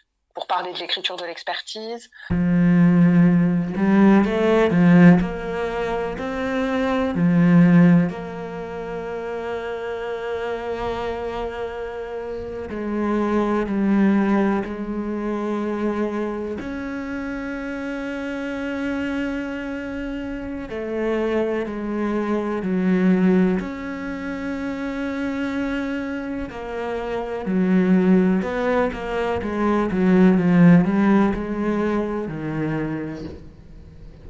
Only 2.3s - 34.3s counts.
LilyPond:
\new Staff \with { instrumentName = "cello" } { \time 4/4 \tempo 4 = 62 f4. g8 a8 f8 ais4 | c'4 f4 ais2~ | ais2~ ais8. gis4 g16~ | g8. gis2 cis'4~ cis'16~ |
cis'2. a4 | gis4 fis4 cis'2~ | cis'4 ais4 fis4 b8 ais8 | gis8 fis8 f8 g8 gis4 dis4 | }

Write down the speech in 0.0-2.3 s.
pour parler de l'écriture de l'expertise,